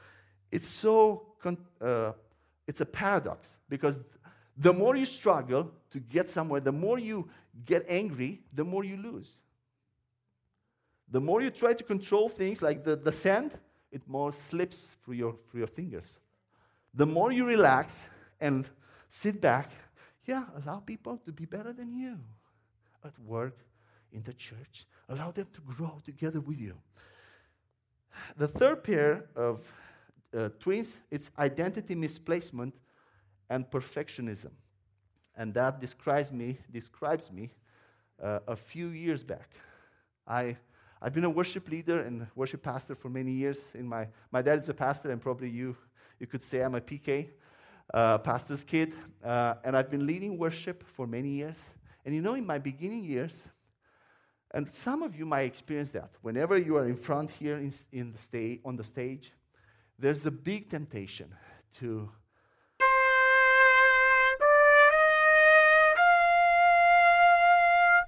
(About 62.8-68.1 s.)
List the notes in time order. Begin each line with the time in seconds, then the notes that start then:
62.80 C5
64.40 D5
64.90 D#5
65.96 F5